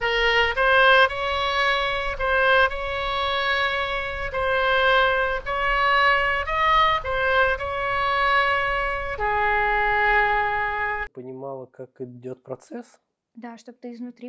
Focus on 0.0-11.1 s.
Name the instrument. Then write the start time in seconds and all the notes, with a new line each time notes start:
oboe
0.00 A#4
0.56 C5
1.08 C#5
2.18 C5
2.69 C#5
4.32 C5
5.45 C#5
6.46 D#5
7.04 C5
7.58 C#5
9.18 G#4